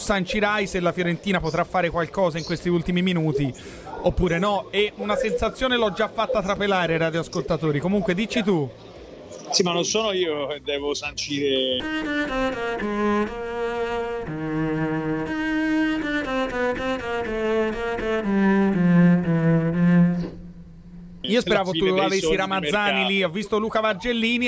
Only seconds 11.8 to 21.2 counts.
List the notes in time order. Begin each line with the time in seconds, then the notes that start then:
11.80 D#4
12.05 D4
12.28 C4
12.52 A#3
12.81 G#3
13.27 A#3
14.27 D#3
15.26 D#4
16.01 D4
16.25 C4
16.50 B3
16.78 C4
16.99 A#3
17.26 A3
17.73 A#3
18.00 A3
18.23 G3
18.74 F3
19.24 E3
19.72 F3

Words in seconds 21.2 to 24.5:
Io speravo tu avessi Ramazzani lì. Ho visto Luca Bargellini.